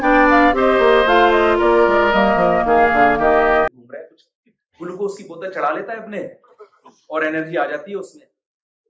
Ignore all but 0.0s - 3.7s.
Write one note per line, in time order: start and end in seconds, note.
0.00 0.53 B3
0.00 0.52 D4
0.00 0.54 D5
0.00 0.28 G5
0.29 0.56 F5
0.52 0.78 C4
0.52 1.05 G4
0.52 1.58 C5
0.52 1.08 D#5
0.78 1.04 A#3
1.05 1.58 A3
1.05 2.12 F4
1.05 1.31 F5
1.31 1.58 D#5
1.58 1.87 A#3
1.58 2.63 A#4
1.58 2.12 D5
1.87 2.13 G#3
2.12 2.35 G3
2.12 3.68 A#3
2.12 2.64 D#5
2.35 2.61 F3
2.65 2.91 D#3
2.65 3.18 G#4
2.65 3.18 F5
2.93 3.18 D3
3.18 3.68 D#3
3.18 3.68 G4
3.18 3.68 D#5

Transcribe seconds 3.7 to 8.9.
گھوم رہا ہے کچھ گلوکوز کی بوتل چڑھا لیتا ہے اپنے اور انرجی آ جاتی ہے اس میں